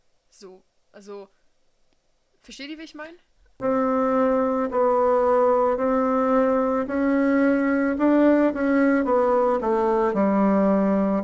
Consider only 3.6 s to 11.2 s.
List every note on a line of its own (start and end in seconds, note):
3.60 4.69 C4
4.71 5.77 B3
5.77 6.86 C4
6.87 7.96 C#4
7.98 8.52 D4
8.53 9.04 C#4
9.04 9.59 B3
9.60 10.14 A3
10.14 11.23 G3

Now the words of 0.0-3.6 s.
So, also, versteht ihr, wie ich meine?